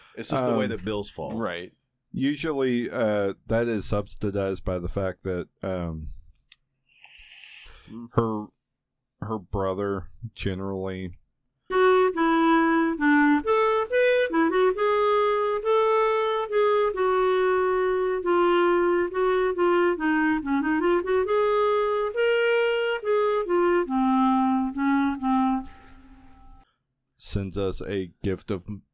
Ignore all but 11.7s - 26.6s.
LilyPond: \new Staff \with { instrumentName = "clarinet" } { \time 4/4 \tempo 4 = 138 fis'4 e'2 d'4 | a'4 b'4 e'8 fis'8 gis'4~ | gis'4 a'2 gis'4 | fis'2. f'4~ |
f'4 fis'4 f'4 dis'4 | cis'8 dis'8 f'8 fis'8 gis'2 | ais'2 gis'4 f'4 | c'2 cis'4 c'4 | }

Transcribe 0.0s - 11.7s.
It's just the way Um, that bills fall. Right. Usually, uh, that is subsidized by the fact that um, Mm. her her brother generally